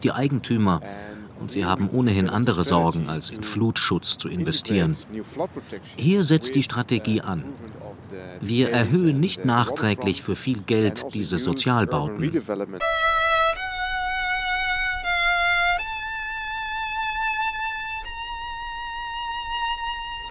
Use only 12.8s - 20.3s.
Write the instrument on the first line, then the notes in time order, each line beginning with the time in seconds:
violin
12.80 E5
13.55 F#5
15.03 F5
15.78 A5
18.04 A#5